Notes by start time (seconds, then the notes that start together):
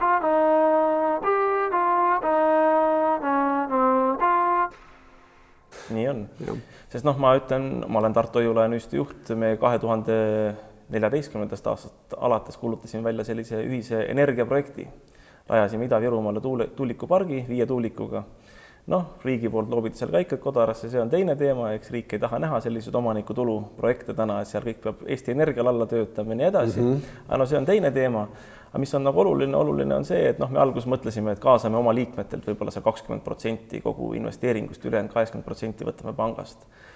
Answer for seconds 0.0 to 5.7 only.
0.00 F4
0.21 D#4
1.23 G4
1.71 F4
2.22 D#4
3.21 C#4
3.68 C4
4.20 F4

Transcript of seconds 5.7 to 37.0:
nii on, sest noh, ma ütlen, ma olen Tartu Hoiu-lae ühistu juht, me kahe tuhande neljateistkümnendast aastast alates kuulutasime välja sellise ühise energiaprojekti. rajasime Ida-Virumaale tuule, tuulikupargi viie tuulikuga. noh, riigi poolt loobiti seal kaikad kodarasse, see on teine teema, eks riik ei taha näha selliseid omanikutulu projekte täna, et seal kõik peab Eesti Energial alla töötama ja nii edasi mm. -hmm. aga no see on teine teema. aga mis on nagu oluline, oluline on see, et noh, me alguses mõtlesime, et kaasame oma liikmetelt võib-olla see kakskümmend protsenti kogu investeeringust, ülejäänud kaheksakümmend protsenti võtame pangast